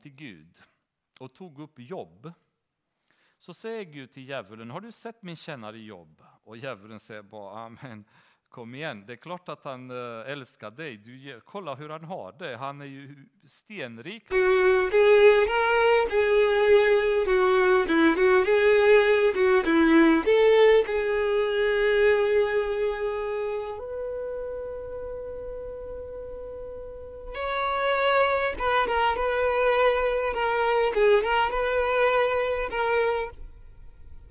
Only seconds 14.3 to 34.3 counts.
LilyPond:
\new Staff \with { instrumentName = "violin" } { \time 4/4 \tempo 4 = 101 fis'4 gis'4 ais'4 gis'4~ | gis'4 fis'4 e'8 fis'8 gis'4~ | gis'8 fis'8 e'4 a'4 gis'4~ | gis'1 |
b'1~ | b'2 cis''2 | b'8 ais'8 b'2 ais'4 | gis'8 ais'8 b'2 ais'4 | }